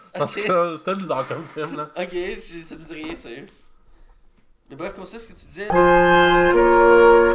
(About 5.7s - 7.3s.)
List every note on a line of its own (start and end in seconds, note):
5.70 6.52 F3
5.70 7.34 F4
5.70 6.55 C5
5.70 6.53 G#5
6.52 7.34 A#3
6.52 7.34 A#4
6.52 7.34 C#5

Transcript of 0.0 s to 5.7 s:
En tout Ok. cas, c'était bizarre comme film là. Ok, ça me dit rien, sérieux. Mais bref, continue ce que tu disais.